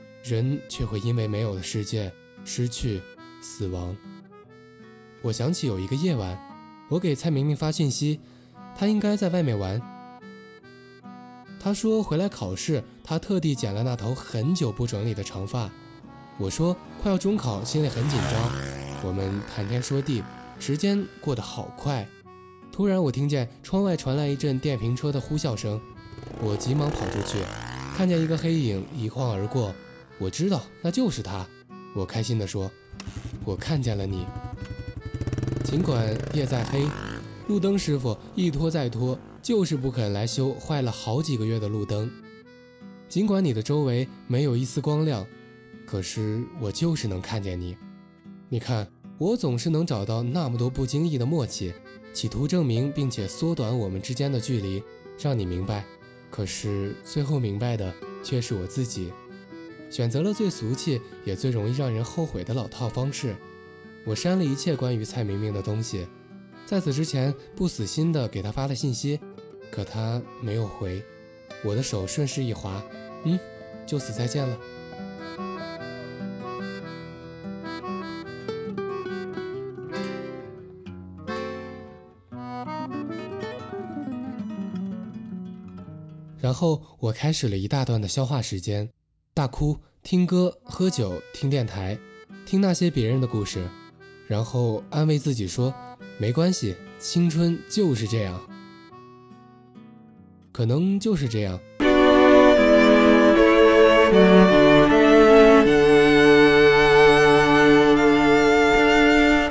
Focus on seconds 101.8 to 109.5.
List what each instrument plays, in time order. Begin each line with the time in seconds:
101.80 cello B3, viola D4, violin F#4 D5
102.56 cello G#3, viola B3, violin E4
103.35 viola A3, cello A3, violin C#5
104.11 cello F#3, violin F#4 D5
104.50 cello D3, viola D4
104.89 cello A3, violin A4 E5
105.27 viola C#4
105.65 cello D3, viola D4, violin F#5
107.96 violin F5
108.76 cello D4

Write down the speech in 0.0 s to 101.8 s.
人却会因为没有了世界失去死亡。我想起有一个夜晚，我给蔡明明发信息，他应该在外面玩。他说回来考试，他特地剪了那头很久不整理的长发。我说快要中考，心里很紧张。我们谈天说地，时间过得好快。突然，我听见窗外传来一阵电瓶车的呼啸声。我急忙跑出去，看见一个黑影一晃而过，我知道那就是他。我开心地说：“我看见了你。”尽管夜再黑，路灯师傅一拖再拖，就是不肯来修坏了好几个月的路灯。尽管你的周围没有一丝光亮，可是我就是能看见你。你看，我总是能找到那么多不经意的默契，企图证明并且缩短我们之间的距离，让你明白。可是最后明白的却是我自己，选择了最俗气也最容易让人后悔的老套方式。我删了一切关于蔡明明的东西，在此之前不死心的给他发了信息，可他没有回。我的手顺势一滑，嗯，就此再见了。然后我开始了一大段的消化时间，大哭、听歌、喝酒、听电台、听那些别人的故事，然后安慰自己说：“没关系，青春就是这样，可能就是这样，